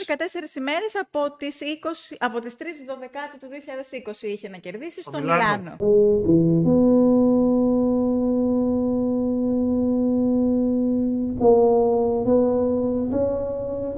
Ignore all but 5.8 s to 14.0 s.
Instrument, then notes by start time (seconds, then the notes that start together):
tuba
5.80 G#3
6.25 E3
6.64 B3
11.39 A#3
12.25 B3
13.11 C#4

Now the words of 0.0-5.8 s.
414 ημέρες από τις, 20, από τις 3 12 του 2020 είχε να κερδίσει στο, Μιλάνο, Μιλάνο.